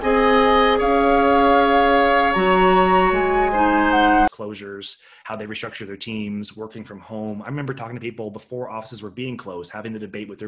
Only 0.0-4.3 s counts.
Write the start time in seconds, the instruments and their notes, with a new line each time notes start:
0.00 bassoon C4, clarinet G#4, oboe D#5, flute G#5
0.78 bassoon C#4, oboe C#5, flute F5
2.33 bassoon F#3, clarinet F#4, flute A#5
3.11 bassoon G#3, flute G#5
3.52 clarinet D#4, oboe C5
3.91 flute F#5